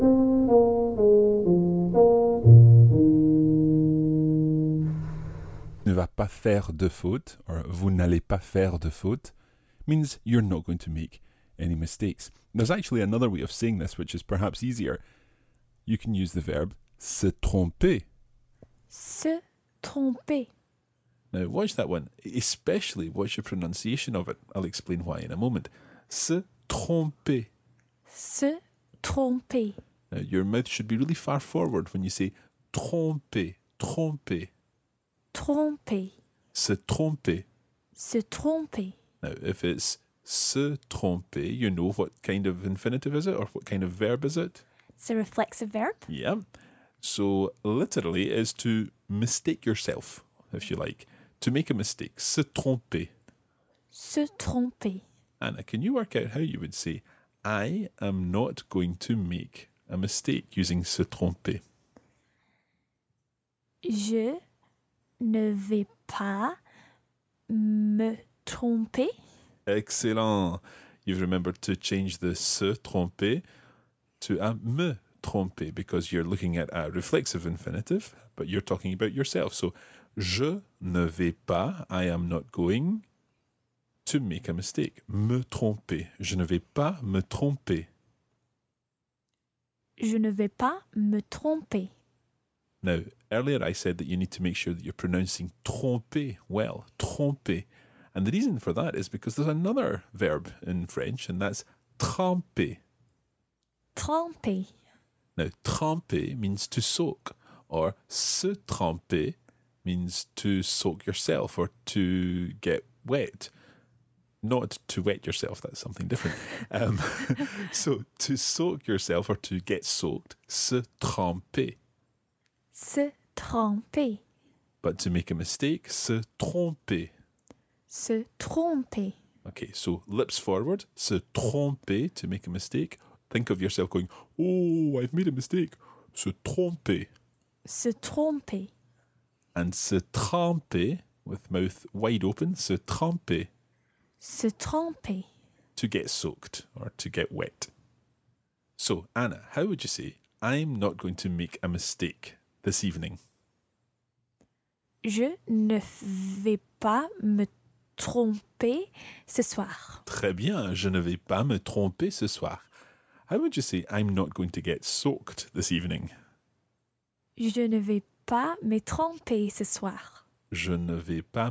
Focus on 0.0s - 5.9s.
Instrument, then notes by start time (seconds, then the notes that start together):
tuba
0.00 C4
0.48 A#3
0.96 G#3
1.44 F3
1.93 A#3
2.44 A#2
2.90 D#3